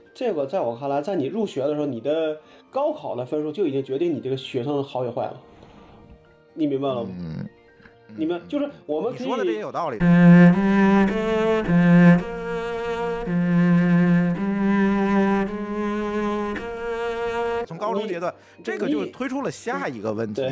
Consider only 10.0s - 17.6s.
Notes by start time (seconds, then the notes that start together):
10.00 F3
10.53 G3
11.09 A3
11.67 F3
12.19 A#3
13.25 F3
14.37 G3
15.46 G#3
16.58 A#3